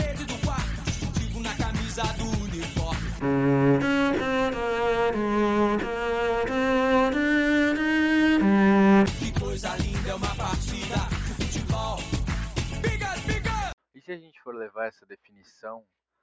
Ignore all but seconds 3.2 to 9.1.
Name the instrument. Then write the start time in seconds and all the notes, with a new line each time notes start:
cello
3.20 C#3
3.81 C#4
4.20 C4
4.52 A#3
5.13 G#3
5.82 A#3
6.48 C4
7.12 D4
7.75 D#4
8.40 G3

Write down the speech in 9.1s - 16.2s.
Que coisa linda é uma partida de futebol. E se a gente for levar essa definição